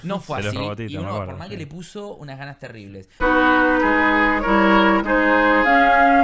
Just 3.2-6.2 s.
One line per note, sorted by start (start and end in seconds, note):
3.20 3.81 B3
3.20 4.43 D#4
3.20 3.80 F#4
3.20 4.39 B4
3.80 4.44 G#3
3.80 4.41 G#4
4.39 5.04 E4
4.39 5.03 A#4
4.39 5.00 C#5
4.46 5.02 G3
5.02 5.64 G#3
5.02 5.65 D#4
5.02 6.24 G#4
5.02 5.64 C5
5.64 6.24 C#4
5.64 6.24 F5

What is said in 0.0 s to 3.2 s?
No fue así. y uno, acuerdo, por más que le puso unas ganas terribles.